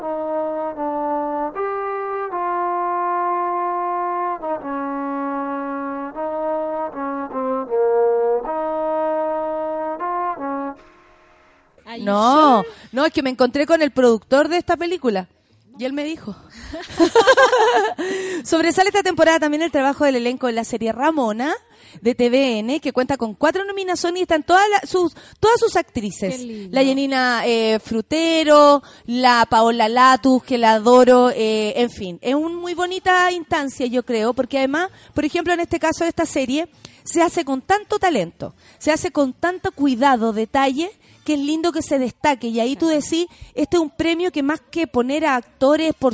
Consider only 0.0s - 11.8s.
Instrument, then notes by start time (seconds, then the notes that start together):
trombone
0.00 D#4
0.75 D4
1.55 G4
2.31 F4
4.40 D#4
4.60 C#4
6.14 D#4
6.92 C#4
7.32 C4
7.66 A#3
8.45 D#4
9.99 F4
10.37 C#4